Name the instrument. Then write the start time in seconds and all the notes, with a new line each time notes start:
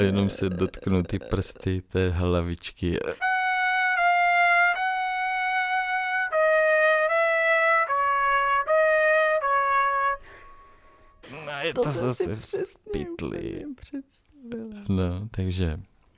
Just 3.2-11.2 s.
trumpet
3.20 F#5
3.97 F5
4.75 F#5
6.31 D#5
7.08 E5
7.87 C#5
8.66 D#5
9.41 C#5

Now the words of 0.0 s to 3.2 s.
A jenom se dotknu ty prsty té hlavičky.